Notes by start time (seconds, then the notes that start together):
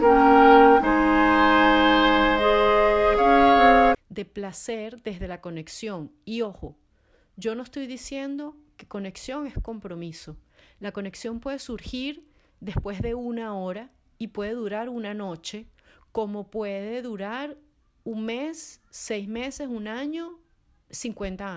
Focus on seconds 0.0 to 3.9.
0.00 A#3 C#4 A#4 G5
0.79 G#3 D#4 C5 G#5
2.37 G#4 D#5
3.16 C#4 C#5 F5
3.56 C4